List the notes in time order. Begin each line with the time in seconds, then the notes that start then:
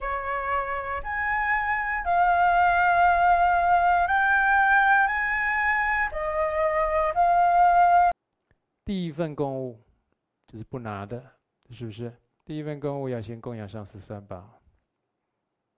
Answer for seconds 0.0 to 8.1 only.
0.00 C#5
1.03 G#5
2.04 F5
4.07 G5
5.07 G#5
6.11 D#5
7.14 F5